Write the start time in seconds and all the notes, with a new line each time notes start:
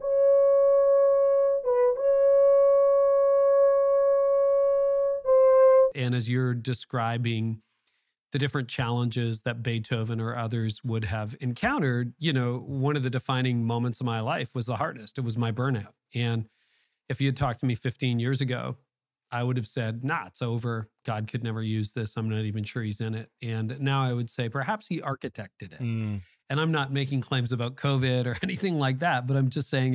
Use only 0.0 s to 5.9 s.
0.00 C#5
1.64 B4
1.96 C#5
5.24 C5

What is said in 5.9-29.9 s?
And as you're describing the different challenges that Beethoven or others would have encountered, you know, one of the defining moments of my life was the hardest. It was my burnout. And if you had talked to me 15 years ago, I would have said, nah, it's over. God could never use this. I'm not even sure he's in it. And now I would say, perhaps he architected it. Mm. And I'm not making claims about COVID or anything like that, but I'm just saying